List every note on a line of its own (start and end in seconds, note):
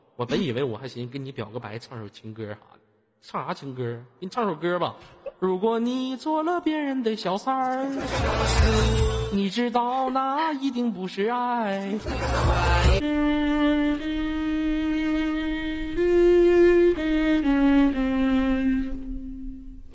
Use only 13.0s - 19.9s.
13.00 13.98 D4
13.99 15.96 D#4
15.96 16.94 F4
16.97 17.43 D#4
17.43 17.92 C#4
17.93 18.92 C4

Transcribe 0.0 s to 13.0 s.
我本以为我还寻思跟你表个白，唱首情歌啥的。唱啥情歌？给你唱首歌吧。如果你做了别人的小三儿，你知道那一定不是爱。